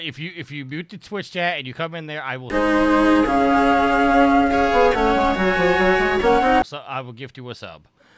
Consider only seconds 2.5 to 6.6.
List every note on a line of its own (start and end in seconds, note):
2.50 3.25 G#3
2.50 3.24 D#4
2.50 4.51 G#4
2.50 3.26 C5
3.25 4.07 C#3
3.25 4.50 C#4
3.25 4.92 F5
4.07 4.70 C#4
4.50 4.93 G#4
4.50 6.62 C#5
4.72 4.93 B3
4.92 5.15 A3
4.92 5.35 C#4
4.92 5.34 F#5
5.15 5.36 G#3
5.35 5.56 F#3
5.35 6.19 F#4
5.35 6.19 G#5
5.56 5.77 F3
5.78 5.98 F#3
5.98 6.19 G#3
6.21 6.41 A#3
6.21 6.42 C#4
6.21 6.62 F#5
6.41 6.62 C4
6.41 6.62 D#4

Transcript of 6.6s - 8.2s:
su- I will gift you a sub.